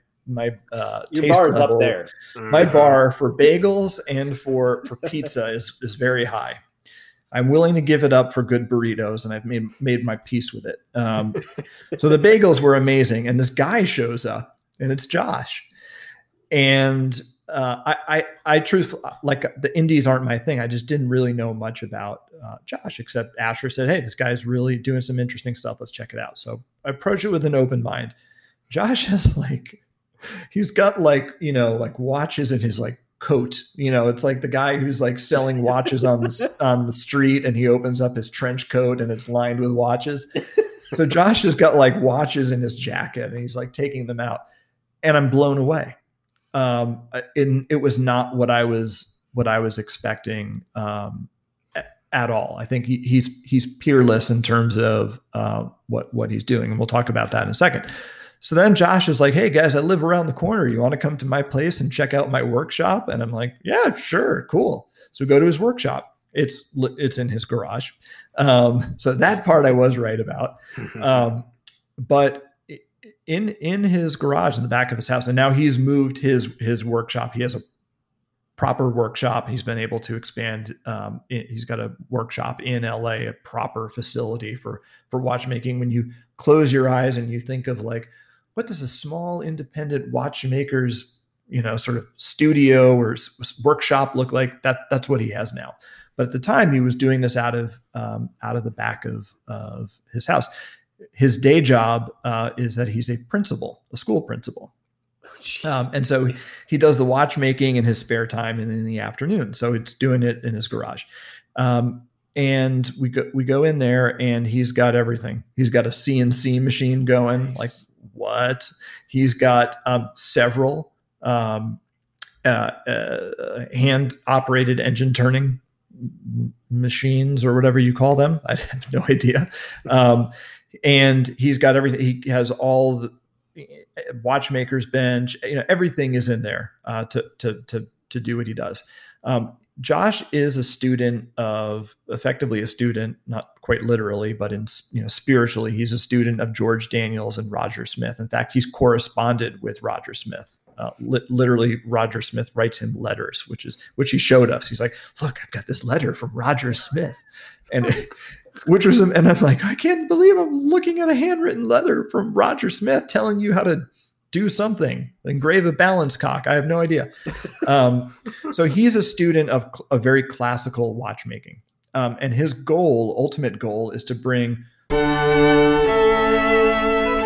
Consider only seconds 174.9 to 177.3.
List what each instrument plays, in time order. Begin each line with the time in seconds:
174.90 cello D3, viola D4, violin A4 F#5
175.83 cello A3, viola C#4, violin E5
177.04 violin B4
177.20 violin A4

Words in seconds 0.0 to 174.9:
my uh, Your taste level- up there. My Mhm. bar for bagels and for for pizza is is very high. I'm willing to give it up for good burritos, and I've made made my peace with it. Um, so the bagels were amazing, and this guy shows up, and it's Josh, and uh, I, I I truth like the indies aren't my thing. I just didn't really know much about uh, Josh, except Asher said, "Hey, this guy's really doing some interesting stuff. Let's check it out." So I approach it with an open mind. Josh has like he's got like you know like watches in his like coat you know it's like the guy who's like selling watches on the on the street and he opens up his trench coat and it's lined with watches so josh has got like watches in his jacket and he's like taking them out and i'm blown away um and it was not what i was what i was expecting um at all i think he, he's he's peerless in terms of uh, what what he's doing and we'll talk about that in a second so then Josh is like, "Hey guys, I live around the corner. You want to come to my place and check out my workshop?" And I'm like, "Yeah, sure, cool." So we go to his workshop. It's it's in his garage. Um, so that part I was right about. Um, but in in his garage in the back of his house, and now he's moved his his workshop. He has a proper workshop. He's been able to expand. Um, he's got a workshop in LA, a proper facility for for watchmaking. When you close your eyes and you think of like, what does a small independent watchmaker's you know sort of studio or s- workshop look like? That that's what he has now. But at the time, he was doing this out of um, out of the back of of his house. His day job uh, is that he's a principal, a school principal. Um, and so he does the watchmaking in his spare time and in the afternoon. So it's doing it in his garage. Um, and we go we go in there and he's got everything. He's got a CNC machine going. Nice. Like what? He's got um, several um, uh, uh, hand operated engine turning machines or whatever you call them. I have no idea. Um, and he's got everything. He has all the watchmaker's bench. You know, everything is in there uh, to to to to do what he does. Um, Josh is a student of effectively a student, not quite literally, but in you know spiritually, he's a student of George Daniels and Roger Smith. In fact, he's corresponded with Roger Smith. Uh, li- literally, Roger Smith writes him letters, which is which he showed us. He's like, "Look, I've got this letter from Roger Smith," and which was, and I'm like, I can't believe I'm looking at a handwritten letter from Roger Smith telling you how to do something, engrave a balance cock. I have no idea. Um, so he's a student of a very classical watchmaking, um, and his goal, ultimate goal, is to bring